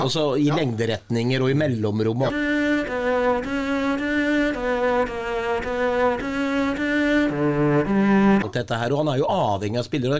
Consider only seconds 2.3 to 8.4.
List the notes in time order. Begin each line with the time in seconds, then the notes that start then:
2.30 D4
2.88 B3
3.44 C#4
3.98 D4
4.54 B3
5.07 A#3
5.63 B3
6.20 C#4
6.77 D4
7.29 D3
7.85 G3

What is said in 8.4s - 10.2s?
alt dette her. Og han er jo avhengig av spillere.